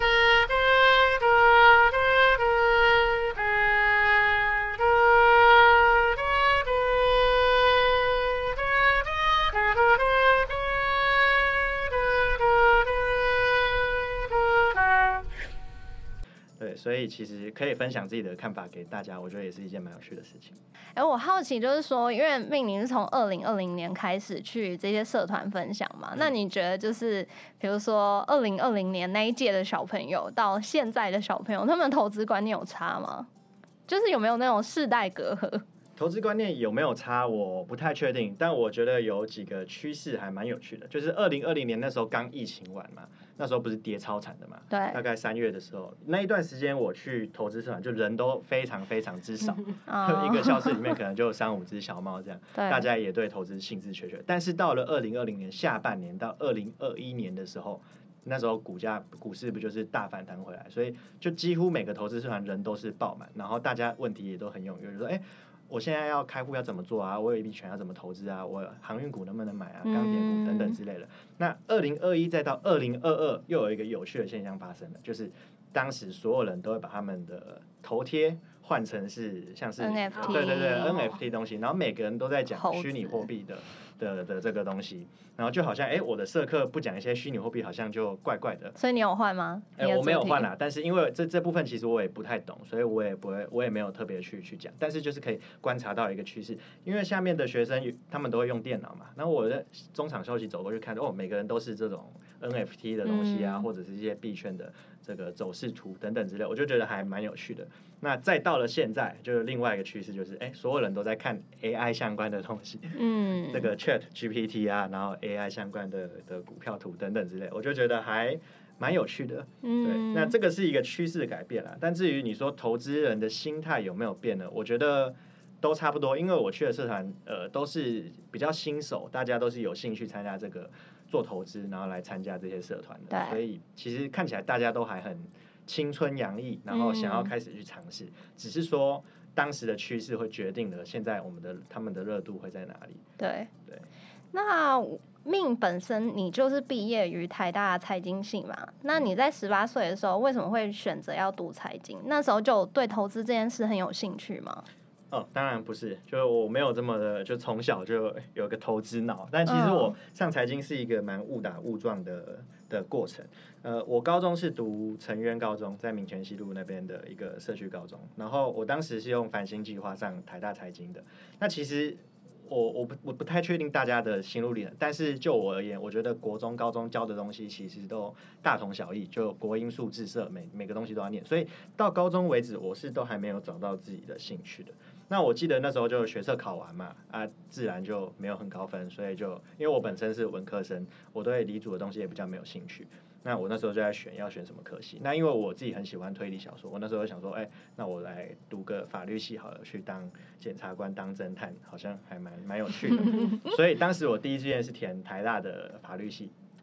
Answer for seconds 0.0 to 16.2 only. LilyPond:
\new Staff \with { instrumentName = "oboe" } { \time 4/4 \tempo 4 = 126 ais'4 c''4. ais'4. | c''4 ais'2 gis'4~ | gis'2 ais'2~ | ais'4 cis''4 b'2~ |
b'2 cis''4 dis''4 | gis'8 ais'8 c''4 cis''2~ | cis''4 b'4 ais'4 b'4~ | b'2 ais'4 fis'4 | }